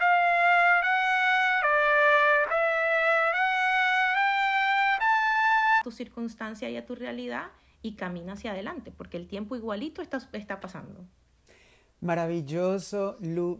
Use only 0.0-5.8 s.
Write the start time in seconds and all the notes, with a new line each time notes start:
0.00 F5
0.82 F#5
1.62 D5
2.50 E5
3.33 F#5
4.15 G5
5.00 A5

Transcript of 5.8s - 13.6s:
tu circunstancia y a tu realidad y camina hacia adelante, porque el tiempo igualito está, está pasando. Maravilloso, Lu,